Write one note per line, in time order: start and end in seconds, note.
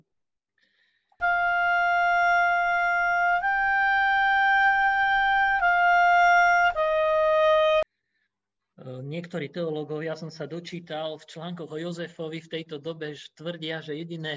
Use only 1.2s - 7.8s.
1.20 3.41 F5
3.41 5.60 G5
5.60 6.71 F5
6.75 7.83 D#5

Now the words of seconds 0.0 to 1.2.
E,